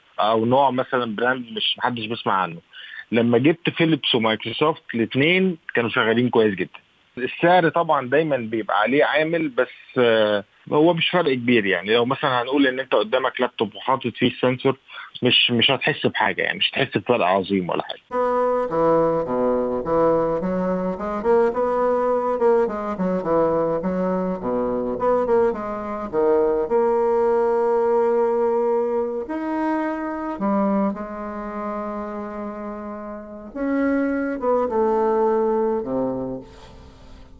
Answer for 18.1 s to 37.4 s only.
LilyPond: \new Staff \with { instrumentName = "bassoon" } { \time 4/4 \tempo 4 = 105 b4 e4 b,4 e4 | fis4 gis8 ais8 b4. ais8 | gis8 fis8 e4 fis4 b,4 | b8 ais8 gis4 dis4 ais4~ |
ais2.~ ais8 dis'8~ | dis'4. g4 gis4.~ | gis2. cis'4~ | cis'8 b8 a2 c4 | }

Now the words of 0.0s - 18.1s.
أو نوع مثلا brand مش محدش بيسمع عنه. لما جبت Philips و Microsoft الاثنين كانوا شغالين كويس جدا. السعر طبعا دايما بيبقى عليه عامل بس هو مش فرق كبير يعني. لو مثلا هنقول إن أنت قدامك لابتوب وحاطط فيه ال sensor مش مش هتحس بحاجة يعني مش هتحس بفرق عظيم ولا حاجة.